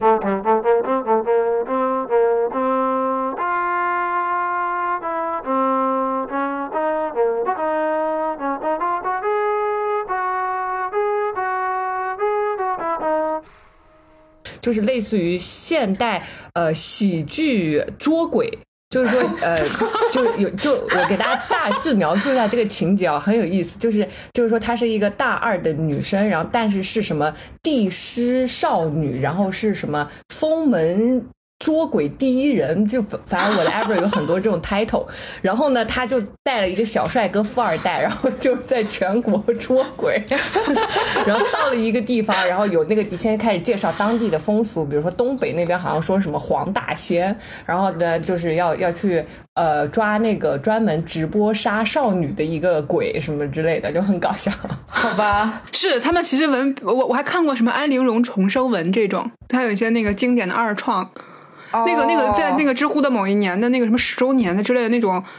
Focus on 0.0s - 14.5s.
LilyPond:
\new Staff \with { instrumentName = "trombone" } { \time 4/4 \tempo 4 = 143 a8 g8 a8 ais8 c'8 a8 ais4 | c'4 ais4 c'2 | f'1 | e'4 c'2 cis'4 |
dis'4 ais8. fis'16 dis'2 | cis'8 dis'8 f'8 fis'8 gis'2 | fis'2 gis'4 fis'4~ | fis'4 gis'4 fis'8 e'8 dis'4 | }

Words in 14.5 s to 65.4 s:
就是类似于现代呃喜剧捉鬼。就是说，呃，就有就我给大家大致描述一下这个情节啊，很有意思。就是就是说，她是一个大二的女生，然后但是是什么帝师少女，然后是什么封门。捉鬼第一人，就反正我的 ever 有很多这种 title，然后呢，他就带了一个小帅哥富二代，然后就在全国捉鬼，然后到了一个地方，然后有那个先开始介绍当地的风俗，比如说东北那边好像说什么黄大仙，然后呢就是要要去呃抓那个专门直播杀少女的一个鬼什么之类的，就很搞笑，好吧？是他们其实文我我还看过什么安陵容重生文这种，它有一些那个经典的二创。那个那个在那个知乎的某一年的那个什么十周年的之类的那种